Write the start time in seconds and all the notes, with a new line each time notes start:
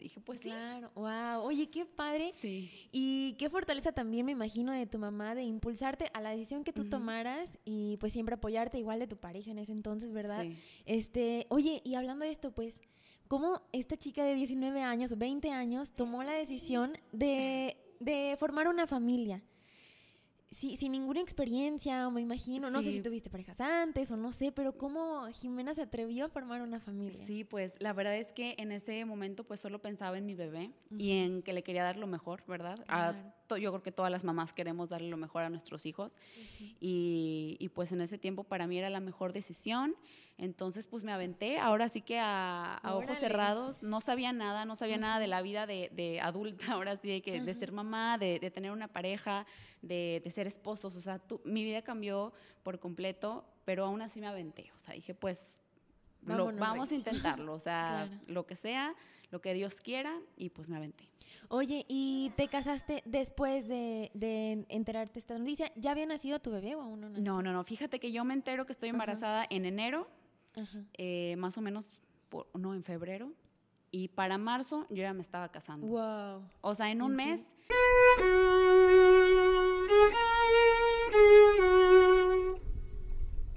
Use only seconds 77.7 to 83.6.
77.70 B4
78.19 F#4
79.88 G#4
80.12 A#4
81.12 G#4
81.58 F#4